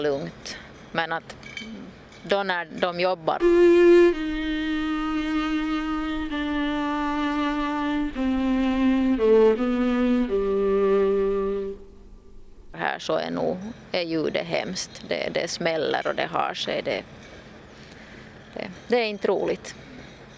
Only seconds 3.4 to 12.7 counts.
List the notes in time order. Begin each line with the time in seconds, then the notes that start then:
3.40 F4
4.12 D#4
6.30 D4
8.15 C4
9.18 A3
9.57 B3
10.28 G3